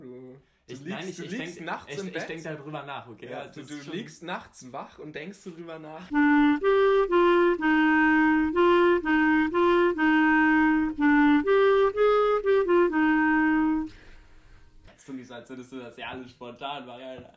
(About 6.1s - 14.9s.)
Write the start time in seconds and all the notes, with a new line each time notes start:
6.10 D4
6.61 G4
7.08 F4
7.58 D#4
8.52 F4
9.01 D#4
9.51 F4
9.94 D#4
10.97 D4
11.43 G4
11.93 G#4
12.43 G4
12.65 F4
12.89 D#4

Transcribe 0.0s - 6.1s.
Du ich, liegst, nein, ich, du ich liegst denk, nachts ich, im Bett. Ich denke darüber nach, okay? Ja, du, du liegst nachts wach und denkst darüber nach.